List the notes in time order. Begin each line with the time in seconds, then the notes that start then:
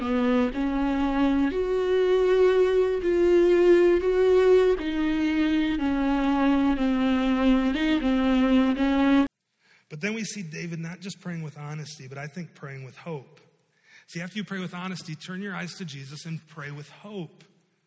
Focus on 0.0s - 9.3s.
0.00 B3
0.54 C#4
1.51 F#4
3.02 F4
4.00 F#4
4.79 D#4
5.79 C#4
6.76 C4
7.74 D#4
8.00 C4
8.75 C#4